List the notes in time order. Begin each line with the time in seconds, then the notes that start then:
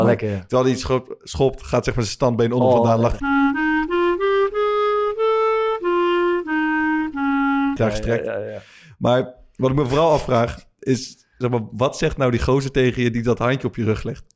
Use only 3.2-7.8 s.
3.21 C#4
3.53 D#4
3.87 F4
4.17 G4
4.50 G#4
5.15 A4
5.81 F4
6.43 D#4
7.12 C#4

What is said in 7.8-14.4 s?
daar gestrekt. Ja, ja, ja. Maar wat ik me vooral afvraag, is... Zeg maar, wat zegt nou die gozer tegen je die dat handje op je rug legt?